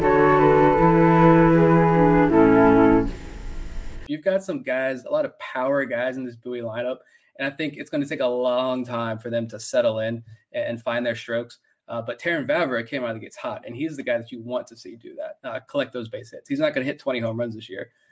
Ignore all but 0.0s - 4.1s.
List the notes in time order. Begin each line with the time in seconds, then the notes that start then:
0.00 D3 F#4 A4 C#5
0.38 B4
0.76 E3 E4
1.54 G#4
1.94 D4
2.28 A2 C#4 E4 A4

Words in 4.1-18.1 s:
You've got some guys, a lot of power guys in this Bowie lineup. And I think it's going to take a long time for them to settle in and find their strokes. Uh, but Terrin Vavra came out of the gates hot, and he's the guy that you want to see do that, uh, collect those base hits. He's not going to hit 20 home runs this year,